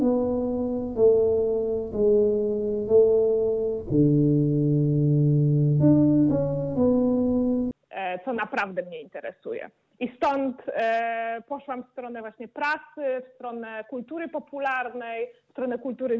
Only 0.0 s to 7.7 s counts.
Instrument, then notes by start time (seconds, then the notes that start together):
tuba
0.00 B3
0.95 A3
1.92 G#3
2.87 A3
3.90 D3
5.80 D4
6.29 C#4
6.75 B3